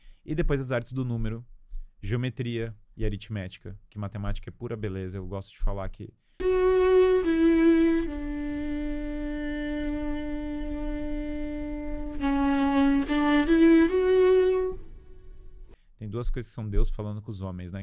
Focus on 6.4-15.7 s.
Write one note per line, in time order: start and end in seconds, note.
6.40 7.23 F#4
7.23 8.06 E4
8.06 12.20 D4
12.20 13.03 C#4
13.08 13.47 D4
13.47 13.88 E4
13.89 14.72 F#4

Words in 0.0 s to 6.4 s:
E depois as artes do número, geometria e aritmética, que matemática é pura beleza. Eu gosto de falar que